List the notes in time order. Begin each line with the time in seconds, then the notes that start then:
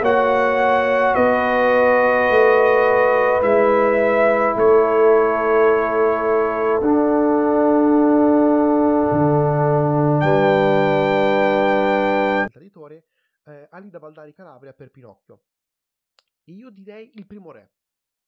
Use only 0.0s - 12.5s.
0.00 A#3 F#4 C#5 F#5
1.14 B3 B4 D#5
2.29 A3
3.42 G#3 E4 E5
4.55 A3 A4 C#5
6.80 D4 F#5
9.11 D3
10.20 G3 B4 G5